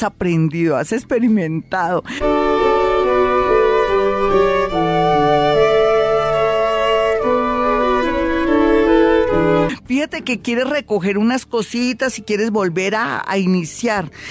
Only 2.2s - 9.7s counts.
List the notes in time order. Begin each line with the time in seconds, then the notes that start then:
2.20 D4 F#4 A4 D5
2.62 C#4
3.03 B3 B4
3.47 A3
3.87 G3 G4
4.30 F#3 C#5
4.68 E3 A4 D5 F#5
5.12 D3
5.53 A3 E5
6.32 C#5
7.19 B3 B4 D5
7.62 G#4
7.81 F#4
8.01 C#4 E4 C#5
8.46 D4 A4
8.84 E4 B4
9.27 E3 D4 G#4